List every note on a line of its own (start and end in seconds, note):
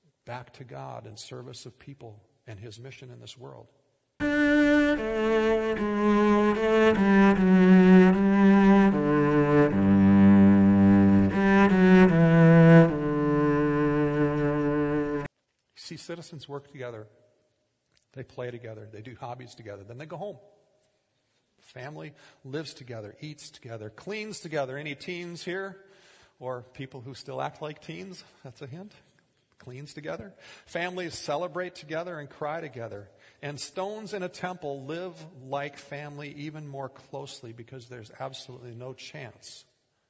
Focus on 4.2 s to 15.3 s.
4.20 4.97 D4
4.97 5.76 A3
5.78 6.55 G#3
6.55 6.95 A3
6.96 7.35 G3
7.36 8.13 F#3
8.13 8.92 G3
8.92 9.71 D3
9.71 11.29 G2
11.33 11.70 G3
11.70 12.09 F#3
12.09 12.88 E3
12.88 15.25 D3